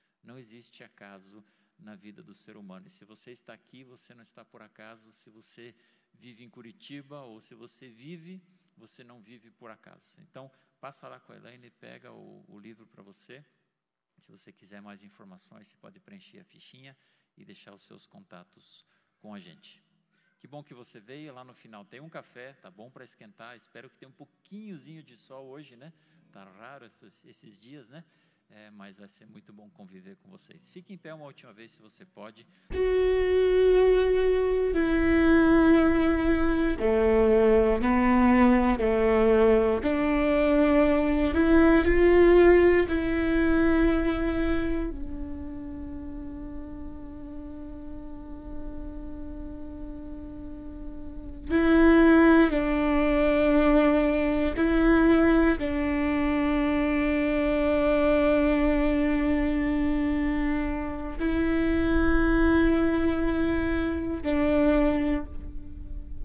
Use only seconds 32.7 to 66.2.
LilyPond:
\new Staff \with { instrumentName = "viola" } { \time 4/4 \tempo 4 = 59 fis'2 e'2 | a4 b4 a4 d'4~ | d'8 e'8 f'4 e'2 | d'1~ |
d'2~ d'8 e'4 d'8~ | d'4. e'4 d'4.~ | d'1 | e'2. d'4 | }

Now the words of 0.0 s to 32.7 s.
Não existe acaso na vida do ser humano. E se você está aqui, você não está por acaso. Se você vive em Curitiba ou se você vive, você não vive por acaso. Então, passa lá com a Elaine, pega o, o livro para você. Se você quiser mais informações, você pode preencher a fichinha e deixar os seus contatos com a gente. Que bom que você veio. Lá no final tem um café, tá bom para esquentar. Espero que tenha um pouquinhozinho de sol hoje, né? Tá raro esses, esses dias, né? É, mas vai ser muito bom conviver com vocês. Fique em pé uma última vez, se você pode.